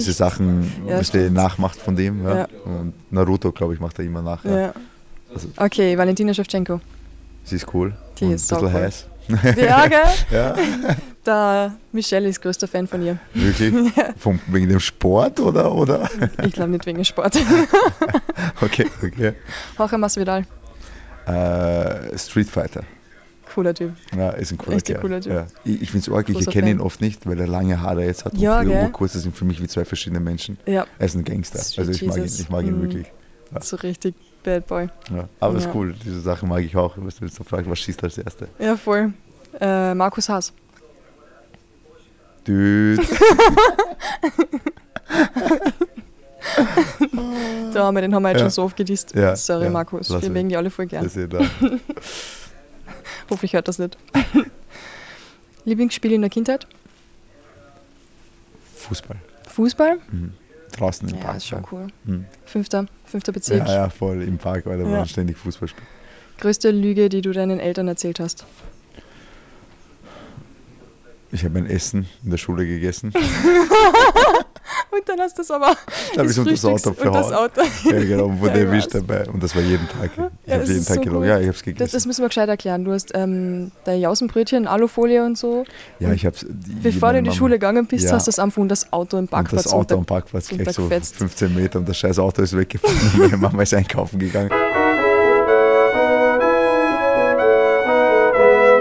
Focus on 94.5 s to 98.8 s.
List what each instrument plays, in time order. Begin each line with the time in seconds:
94.50 tuba E4, trombone G#4, horn B4, trumpet E5
94.73 tuba D#4, trombone F#4, horn A#4
94.96 tuba C#4, trombone E4, horn G#4
95.24 tuba B3
95.44 tuba A3, horn C#5, trumpet F#5
95.92 tuba B3, trombone D#4, horn B4
96.39 trombone E4, tuba E4, trumpet G#5
96.65 tuba D#4
96.90 tuba C#4, horn C#5
97.16 tuba B3
97.37 tuba A3, trumpet F#5
97.84 tuba B3, trombone D#4, horn B4
98.08 tuba A3
98.33 tuba G#3, trombone B3, trumpet E5